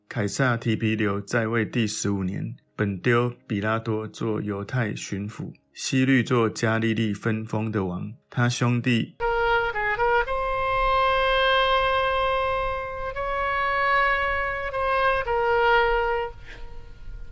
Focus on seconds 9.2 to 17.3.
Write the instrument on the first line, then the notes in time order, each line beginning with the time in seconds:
oboe
9.20 A#4
9.74 G#4
9.97 A#4
10.26 C5
13.14 C#5
14.72 C5
15.25 A#4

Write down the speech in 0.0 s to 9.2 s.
凯撒提庇留在位第十五年，本丢比拉多做犹太巡抚，希律做加利利分封的王，他兄弟。